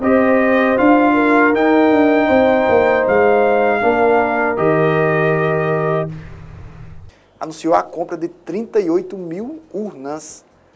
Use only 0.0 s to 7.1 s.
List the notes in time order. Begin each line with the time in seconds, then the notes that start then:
0.00 C4 G4 C5 D#5
0.77 D4 F4 F5
1.13 A#4
1.53 D#4 G5
1.90 D4
2.26 C4 C5
2.69 A#3
3.07 G#3 F5
3.81 A#3 D4 A#4
4.56 D#3 G4 D#5